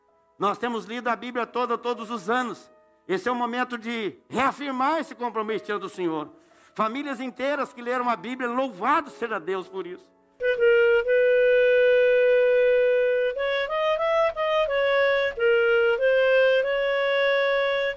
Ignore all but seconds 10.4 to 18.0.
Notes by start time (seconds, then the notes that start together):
10.40 B4
10.57 A#4
11.04 B4
13.35 C#5
13.68 D#5
13.98 E5
14.35 D#5
14.67 C#5
15.36 A#4
15.98 C5
16.63 C#5